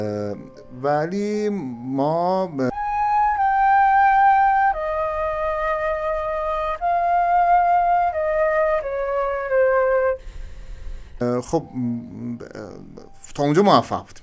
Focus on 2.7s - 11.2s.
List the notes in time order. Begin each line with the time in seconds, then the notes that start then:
2.70 G#5
3.37 G5
4.73 D#5
6.79 F5
8.12 D#5
8.81 C#5
9.49 C5